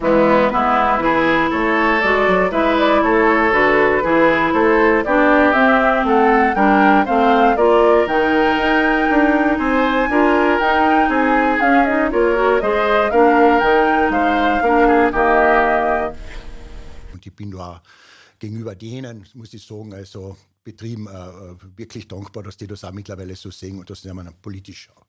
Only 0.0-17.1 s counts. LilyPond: <<
  \new Staff \with { instrumentName = "flute" } { \time 4/4 \tempo 4 = 119 e'4 b'2 cis''4 | d''4 e''8 d''8 cis''4 b'4~ | b'4 c''4 d''4 e''4 | fis''4 g''4 f''4 d''4 |
g''2. gis''4~ | gis''4 g''4 gis''4 f''8 dis''8 | cis''4 dis''4 f''4 g''4 | f''2 dis''2 | }
  \new Staff \with { instrumentName = "oboe" } { \time 4/4 b4 e'4 gis'4 a'4~ | a'4 b'4 a'2 | gis'4 a'4 g'2 | a'4 ais'4 c''4 ais'4~ |
ais'2. c''4 | ais'2 gis'2 | ais'4 c''4 ais'2 | c''4 ais'8 gis'8 g'2 | }
  \new Staff \with { instrumentName = "clarinet" } { \time 4/4 gis4 b4 e'2 | fis'4 e'2 fis'4 | e'2 d'4 c'4~ | c'4 d'4 c'4 f'4 |
dis'1 | f'4 dis'2 cis'8 dis'8 | f'8 fis'8 gis'4 d'4 dis'4~ | dis'4 d'4 ais2 | }
  \new Staff \with { instrumentName = "bassoon" } { \time 4/4 e4 gis4 e4 a4 | gis8 fis8 gis4 a4 d4 | e4 a4 b4 c'4 | a4 g4 a4 ais4 |
dis4 dis'4 d'4 c'4 | d'4 dis'4 c'4 cis'4 | ais4 gis4 ais4 dis4 | gis4 ais4 dis2 | }
>>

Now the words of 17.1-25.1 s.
Und ich bin da auch gegenüber denen, muss ich sagen, also Betrieben äh, wirklich dankbar, dass die das auch mittlerweile so sehen und dass das ja politisch